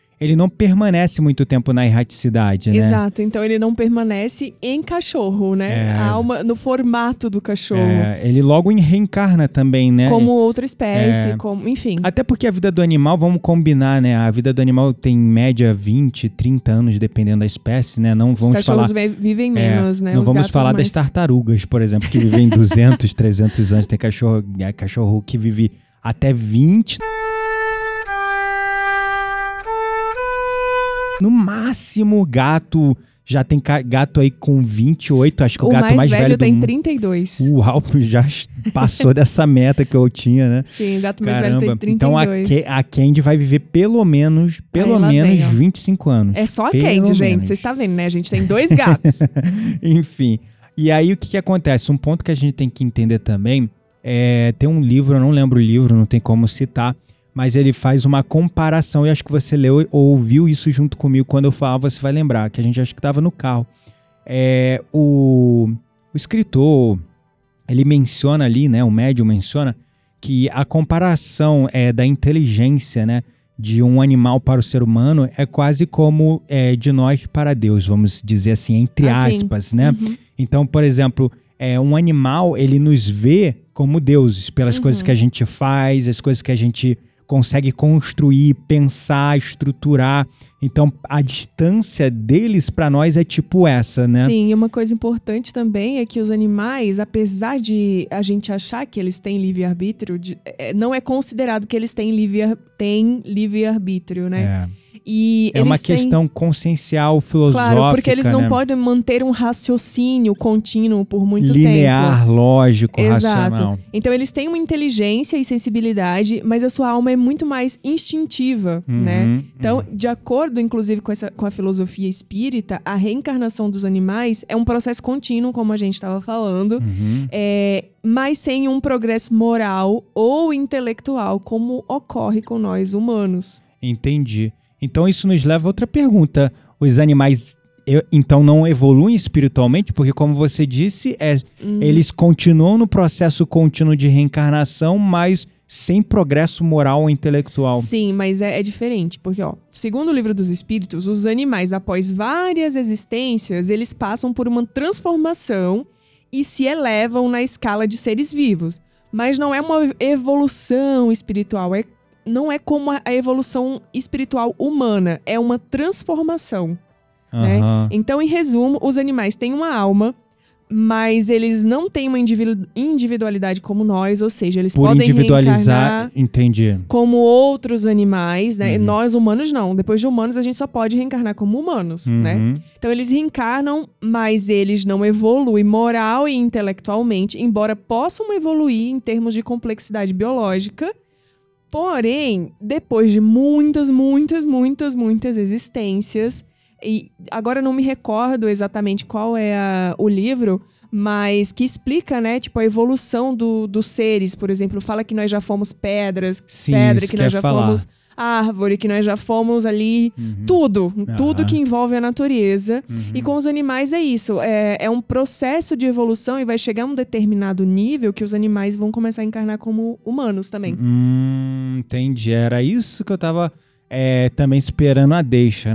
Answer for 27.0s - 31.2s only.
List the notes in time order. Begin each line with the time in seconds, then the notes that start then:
27.00 A4
28.05 G4
29.65 A4
30.15 B4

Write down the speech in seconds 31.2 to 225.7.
no máximo. Gato já tem gato aí com 28. Acho que o, O gato mais, mais, velho, velho, tem mundo. 32. Uau, já passou dessa meta que eu tinha, né? Sim, o gato mais velho tem 32. Então a, Ke- a Candy vai viver pelo menos, pelo menos vem, ó. 25 anos. É só a Pelo Candy, gente. menos. Vocês estão vendo, né? A gente tem dois gatos. Enfim. E aí o que, que acontece? Um ponto que a gente tem que entender também é tem um livro, eu não lembro o livro, não tem como citar, mas ele faz uma comparação e acho que você leu ou ouviu isso junto comigo quando eu falava, você vai lembrar que a gente acho que estava no carro. É o, o escritor ele menciona ali, né? O médium menciona que a comparação é da inteligência, né? De um animal para o ser humano é quase como é, de nós para Deus, vamos dizer assim, entre Ah, sim. aspas, né? Uhum. Então, por exemplo, é, um animal, ele nos vê como deuses, pelas Uhum. coisas que a gente faz, as coisas que a gente consegue construir, pensar, estruturar. Então, a distância deles para nós é tipo essa, né? Sim, e uma coisa importante também é que os animais, apesar de a gente achar que eles têm livre-arbítrio, é, não é considerado que eles têm livre- livre-arbítrio, né? É, E É uma eles têm- questão consciencial, filosófica, Claro, porque eles não né? podem manter um raciocínio contínuo por muito tempo. linear, lógico, Exato. racional. Então eles têm uma inteligência e sensibilidade, mas a sua alma é muito mais instintiva, né? Uhum, Então, uhum. de acordo, inclusive, com, essa, com a filosofia espírita, a reencarnação dos animais é um processo contínuo, como a gente estava falando, Uhum. é, mas sem um progresso moral ou intelectual, como ocorre com nós humanos. Entendi. Então isso nos leva a outra pergunta. Os animais, então não evoluem espiritualmente, porque como você disse, é, Hum. eles continuam no processo contínuo de reencarnação, mas sem progresso moral ou intelectual. Sim, mas é, é diferente, porque, ó, segundo o livro dos espíritos, os animais, após várias existências, eles passam por uma transformação e se elevam na escala de seres vivos. Mas não é uma evolução espiritual, é, não é como a evolução espiritual humana, é uma transformação. né? Aham. Então, em resumo, os animais têm uma alma, mas eles não têm uma individu- individualidade como nós, ou seja, eles Por podem individualizar, reencarnar entendi. como outros animais, né? Uhum. Nós humanos não. Depois de humanos a gente só pode reencarnar como humanos, né? Uhum. Então eles reencarnam, mas eles não evoluem moral e intelectualmente, embora possam evoluir em termos de complexidade biológica. Porém, depois de muitas, muitas, muitas, muitas existências, e agora eu não me recordo exatamente qual é a- o livro, mas que explica, né, tipo, a evolução do- dos seres. Por exemplo, fala que nós já fomos pedras, Sim, pedra, que nós já falar. fomos árvore, que nós já fomos ali. Uhum. Tudo, tudo Aham. que envolve a natureza. Uhum. E com os animais é isso. É, é um processo de evolução e vai chegar a um determinado nível que os animais vão começar a encarnar como humanos também. Hum, entendi. Era isso que eu tava é, também esperando a deixa,